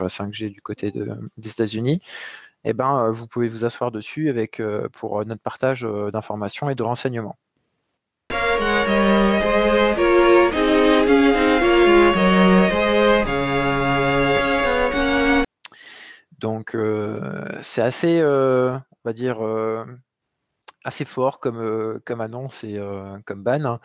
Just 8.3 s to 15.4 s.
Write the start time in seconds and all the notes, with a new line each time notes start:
8.30 A#3 A#4 C#5 F5
8.58 G#3 F#5
8.86 G3 D#5
9.40 G#3 G#4 C5
9.96 A#3 F4 A#4 C#5
10.51 C4 D#4 G#4 D#5
11.06 C#4 F5
11.34 C4 D#4
11.59 A#3 F4 C#5
11.85 G#3
12.14 F#3 A#4 D#5
12.70 G#3 G#4 C5
13.26 C#3 C#5 F5
14.38 C#4
14.63 B3
14.90 A#3 C#4 F#5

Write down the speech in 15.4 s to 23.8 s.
Donc, c'est assez, on va dire, assez fort comme, comme annonce et comme ban.